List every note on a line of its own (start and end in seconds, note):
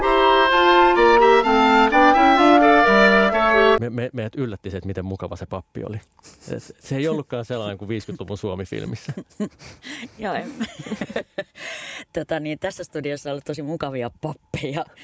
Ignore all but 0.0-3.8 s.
0.00 0.50 E4
0.00 0.47 G4
0.00 0.95 C5
0.00 0.48 A#5
0.49 1.19 F4
0.49 0.95 F4
0.49 0.95 A5
0.95 1.43 A#3
0.95 1.19 D5
0.95 1.42 A#5
1.19 1.42 G4
1.19 1.43 E5
1.43 1.91 A3
1.43 1.90 C4
1.43 1.90 F5
1.43 1.90 A5
1.90 2.14 B3
1.90 2.14 D4
1.90 2.13 D5
1.90 2.38 G5
2.13 2.37 C#4
2.13 2.35 E4
2.13 2.60 E5
2.35 2.84 D4
2.35 2.58 F4
2.35 2.85 F5
2.60 2.82 A4
2.60 3.32 D5
2.82 3.31 G3
2.82 3.29 A#4
2.82 3.78 E5
3.31 3.78 A3
3.31 3.54 A4
3.31 3.78 C#5
3.54 3.78 G4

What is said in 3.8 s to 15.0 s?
Me, me, meidät yllätti se, että miten mukava se pappi oli. Se, se ei ollutkaan sellainen kuin 50-luvun Suomi-filmissä. Joo, tota, niin, tässä studiossa on ollut tosi mukavia pappeja,